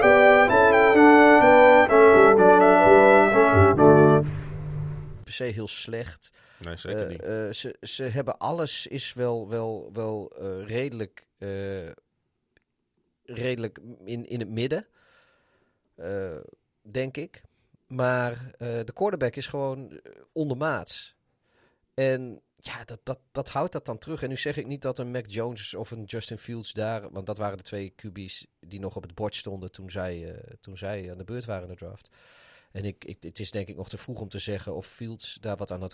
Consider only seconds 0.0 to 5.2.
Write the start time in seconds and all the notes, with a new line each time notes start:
0.00 B3 G4 D5 G5
0.47 C#4 E4 A4 A5
0.72 G5
0.92 D4 F#5
1.40 B3 B4 G5
1.86 A3 C#4 A4 E5
2.15 G3
2.37 F#3 D4 D5
2.60 E5
2.78 B4
2.85 G3
3.31 A3 C#4 A4
3.53 G2 G4
3.74 D3 A3 F#4 D5